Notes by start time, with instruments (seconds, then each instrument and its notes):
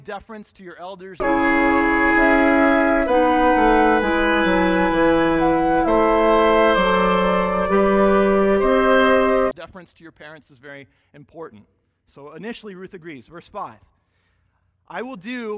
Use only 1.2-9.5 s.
1.20 bassoon C#3, clarinet E4, oboe G#4, flute C#5
2.15 bassoon C#4, flute E5
3.06 bassoon B3, clarinet D#4, oboe B4, flute F#5
3.56 bassoon A3
4.01 bassoon G#3, clarinet E4, flute G#5
4.44 bassoon F#3
4.90 bassoon E3
5.38 flute F#5
5.84 bassoon A3, oboe C5, flute E5
6.74 bassoon F#3, clarinet A4, flute D5
7.69 bassoon G3, clarinet G4, oboe B4
8.59 bassoon C4, oboe C5, flute D#5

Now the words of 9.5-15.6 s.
deference to your parents is very important. So initially, Ruth agrees. Verse 5 I will do